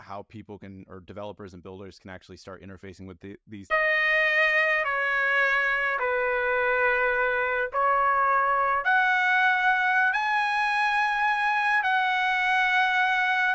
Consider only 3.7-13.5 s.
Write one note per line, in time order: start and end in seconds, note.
3.70 4.84 D#5
4.84 5.98 C#5
5.99 7.70 B4
7.72 8.84 C#5
8.84 10.12 F#5
10.13 11.83 G#5
11.83 13.54 F#5